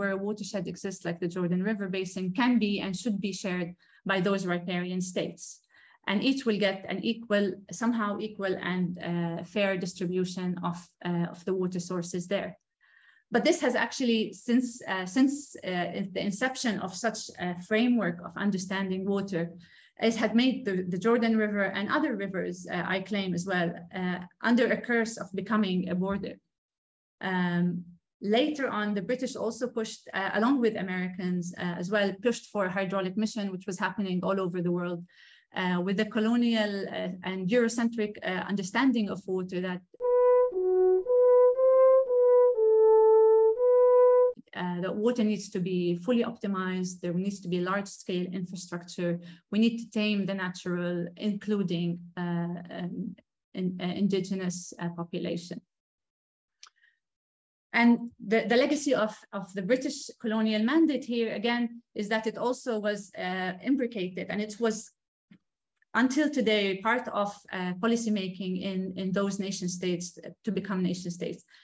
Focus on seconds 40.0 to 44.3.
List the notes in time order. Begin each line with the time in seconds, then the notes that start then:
40.00 B4
40.52 F#4
41.05 B4
41.55 C5
42.06 B4
42.54 A4
43.56 B4